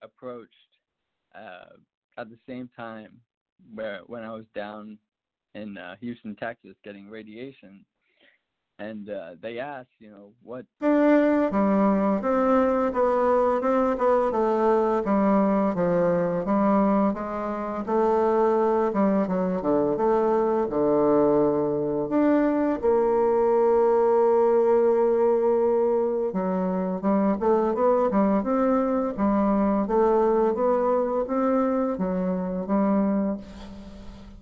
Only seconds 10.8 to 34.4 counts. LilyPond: \new Staff \with { instrumentName = "bassoon" } { \time 4/4 \tempo 4 = 85 d'4 g4 c'4 b4 | c'8 b8 a4 g4 f4 | g4 gis4 a4. g8 | fis8 d8 a4 d2 |
d'4 ais2.~ | ais2 fis4 g8 a8 | b8 g8 c'4 g4 a4 | b4 c'4 fis4 g4 | }